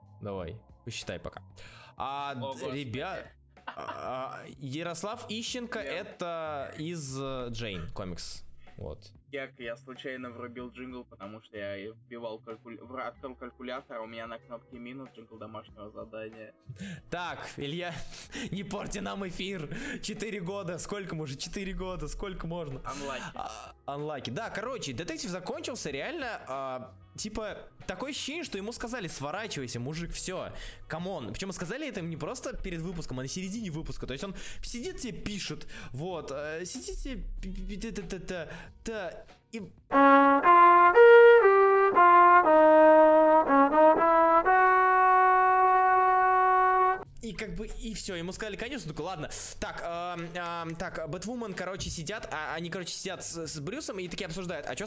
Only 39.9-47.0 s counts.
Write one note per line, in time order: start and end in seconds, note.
39.92 40.43 C#4
40.43 40.94 F4
40.94 41.41 A#4
41.41 41.92 G4
41.95 42.44 F4
42.44 43.46 D#4
43.47 43.71 C#4
43.71 43.96 D#4
43.96 44.45 E4
44.45 46.99 F#4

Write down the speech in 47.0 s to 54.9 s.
и как бы, и все, ему сказали конец, он такой, ладно, так, эм, эм, так, Бэтвумен, короче, сидят, а, они, короче, сидят с, с Брюсом и такие обсуждают, а что